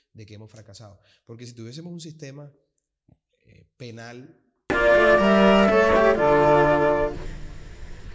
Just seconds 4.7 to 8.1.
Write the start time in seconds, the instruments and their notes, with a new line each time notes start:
4.70 cello A#3 F4, flute D5, saxophone D5
4.95 cello A3
5.17 cello G3 A#4, flute E5
5.66 cello A3 A4, saxophone C#5
5.96 cello G4
6.15 cello D3 F4, saxophone A4, flute D5